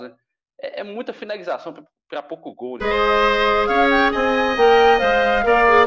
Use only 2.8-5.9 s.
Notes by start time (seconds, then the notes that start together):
2.80 G#3 G#4 C5 D#5
3.66 C#4 C#5 F5
3.90 G5
4.12 C4 D#5 G#5
4.56 A#3 A#4 G5
4.98 G#3 C5 F5
5.43 A#3 A#4 D5
5.67 G#4